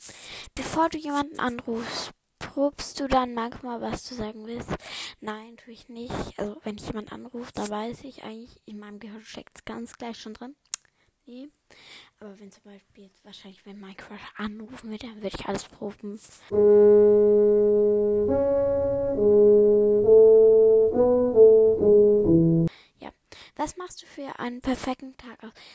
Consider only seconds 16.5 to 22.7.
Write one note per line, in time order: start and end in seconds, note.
16.51 18.27 G#3
18.27 19.15 C#4
19.15 20.03 G#3
20.03 20.92 A3
20.94 21.33 B3
21.33 21.77 A3
21.80 22.24 G#3
22.25 22.68 E3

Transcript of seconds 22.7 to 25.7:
Ja. Was machst du für einen perfekten Tag aus?